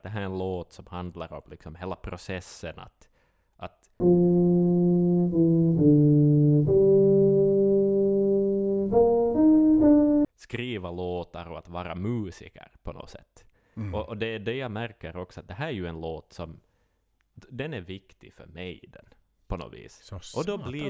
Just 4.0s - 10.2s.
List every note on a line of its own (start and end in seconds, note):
4.00 5.31 F3
5.31 5.76 E3
5.77 6.66 D3
6.67 8.91 G3
8.91 9.34 A#3
9.34 9.79 D#4
9.81 10.25 D4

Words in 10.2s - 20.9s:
skriva låtar och att vara musiker på något sätt. Mm. Och, och det är det jag märker också, att det här är ju en låt som den är viktig för mig den, på något vis. Så Och då blir